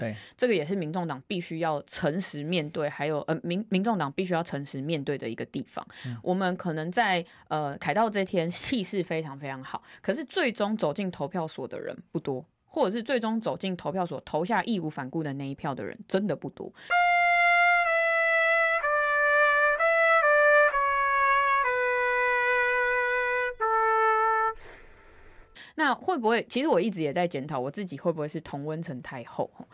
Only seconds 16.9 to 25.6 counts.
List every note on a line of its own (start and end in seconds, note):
16.90 17.85 F5
17.85 18.80 E5
18.82 19.77 D5
19.78 20.22 E5
20.22 20.70 D5
20.71 21.64 C#5
21.64 23.54 B4
23.60 24.55 A4